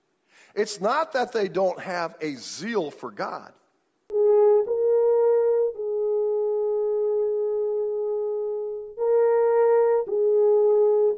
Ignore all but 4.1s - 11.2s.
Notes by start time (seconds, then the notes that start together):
4.10 G#4
4.66 A#4
5.74 G#4
8.97 A#4
10.07 G#4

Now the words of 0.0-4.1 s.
It's not that they don't have a zeal for God.